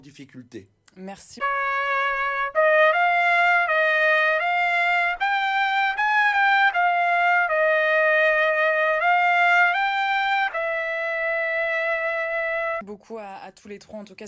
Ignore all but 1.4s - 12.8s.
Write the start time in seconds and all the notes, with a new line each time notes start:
1.40 C#5
2.54 D#5
2.92 F5
3.67 D#5
4.39 F5
5.20 G5
5.96 G#5
6.33 G5
6.73 F5
7.48 D#5
9.00 F5
9.73 G5
10.53 E5